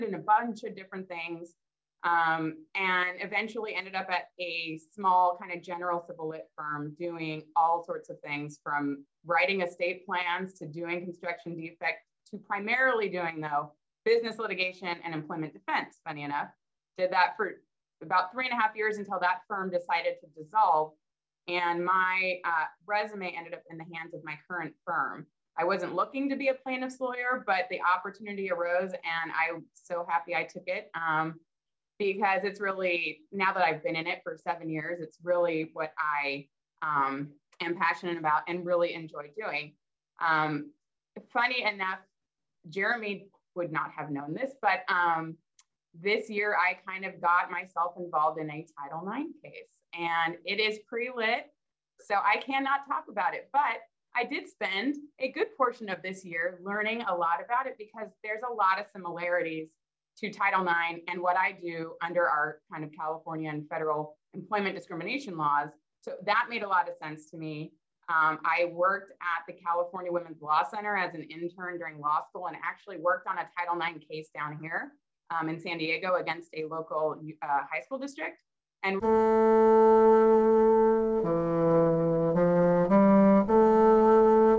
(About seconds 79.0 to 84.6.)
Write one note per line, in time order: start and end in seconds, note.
79.01 81.23 A3
81.23 82.34 E3
82.34 82.88 F3
82.88 83.43 G3
83.47 84.58 A3